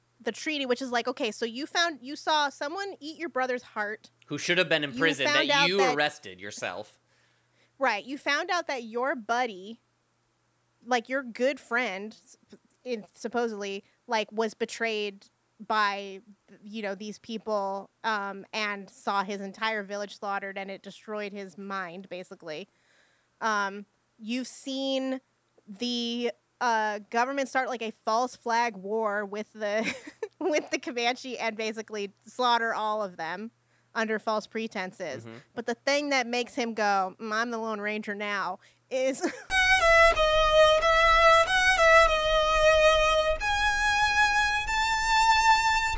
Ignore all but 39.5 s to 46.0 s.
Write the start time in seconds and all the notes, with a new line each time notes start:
39.50 F#5
39.80 E5
40.16 D#5
40.81 E5
41.46 F#5
41.77 E5
42.07 D#5
43.40 G#5
44.66 A5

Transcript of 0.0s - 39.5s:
the treaty, which is like, okay, so you found you saw someone eat your brother's heart, Who should have been in prison found that you that- arrested yourself. right? You found out that your buddy, like your good friend, in, supposedly like was betrayed by you know these people um, and saw his entire village slaughtered and it destroyed his mind basically um, you've seen the uh, government start like a false flag war with the with the comanche and basically slaughter all of them under false pretenses. But the thing that makes him go, "Mm, I'm the Lone Ranger now, is